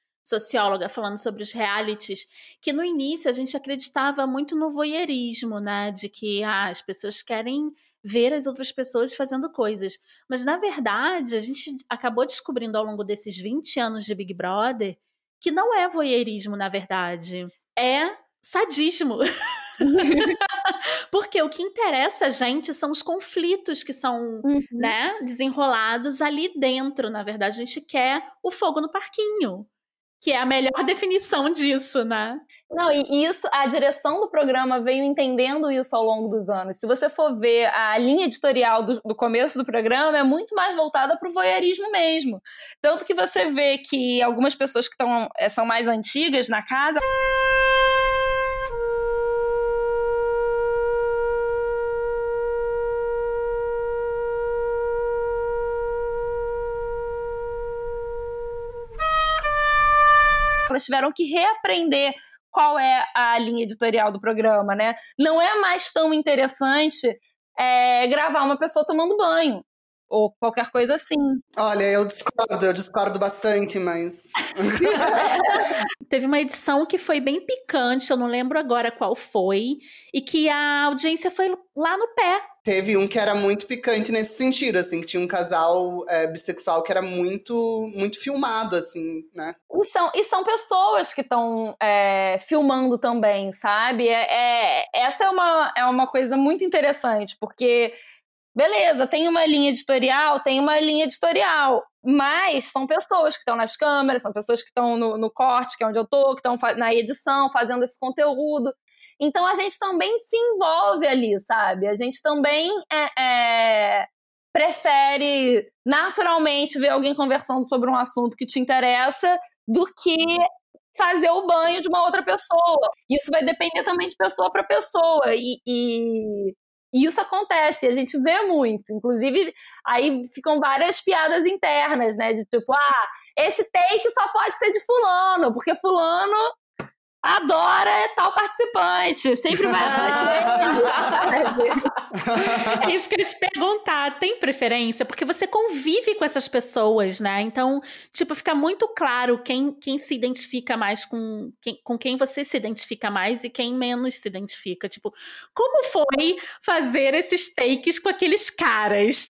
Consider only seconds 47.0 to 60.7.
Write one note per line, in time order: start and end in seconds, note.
47.00 48.69 C5
48.69 58.98 A#4
58.98 59.41 D#5
59.43 60.69 D5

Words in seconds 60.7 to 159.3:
elas tiveram que reaprender qual é a linha editorial do programa, né? Não é mais tão interessante é, gravar uma pessoa tomando banho ou qualquer coisa assim. Olha, eu discordo, eu discordo bastante, mas. Teve uma edição que foi bem picante, eu não lembro agora qual foi, e que a audiência foi lá no pé. Teve um que era muito picante nesse sentido, assim, que tinha um casal é, bissexual que era muito, muito filmado, assim, né? E são, e são pessoas que estão é, filmando também, sabe? É, é, essa é uma, é uma coisa muito interessante, porque Beleza, tem uma linha editorial, tem uma linha editorial, mas são pessoas que estão nas câmeras, são pessoas que estão no, no, corte, que é onde eu tô, que estão na edição, fazendo esse conteúdo. Então a gente também se envolve ali, sabe? A gente também é, é, prefere naturalmente ver alguém conversando sobre um assunto que te interessa do que fazer o banho de uma outra pessoa. Isso vai depender também de pessoa para pessoa. E, e e isso acontece, a gente vê muito. Inclusive, aí ficam várias piadas internas, né? De tipo, ah, esse take só pode ser de fulano, porque fulano adora tal participante, sempre vai É isso que eu ia te perguntar, tem preferência? Porque você convive com essas pessoas, né? Então, tipo, fica muito claro quem, quem se identifica mais com quem, com quem você se identifica mais e quem menos se identifica. Tipo, como foi fazer esses takes com aqueles caras?